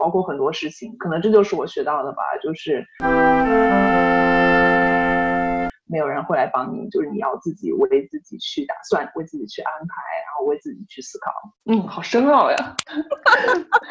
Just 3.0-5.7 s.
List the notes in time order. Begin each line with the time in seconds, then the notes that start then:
3.00 E3 C4 G4 G5
3.43 A3 A4 F5
3.68 G3
3.90 F3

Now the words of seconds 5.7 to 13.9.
没有人会来帮你，就是你要自己为自己去打算，为自己去安排，然后为自己去思考。嗯，好深奥呀！